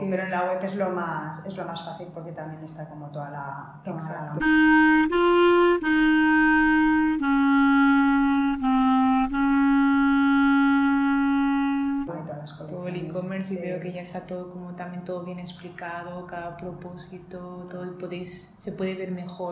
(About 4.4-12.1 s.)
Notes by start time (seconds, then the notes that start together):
4.40 D#4
5.09 F4
5.81 D#4
7.19 C#4
8.59 C4
9.30 C#4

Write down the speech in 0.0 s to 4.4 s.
Pero en la web es lo más es lo más fácil porque también está como toda la, toda Exacto.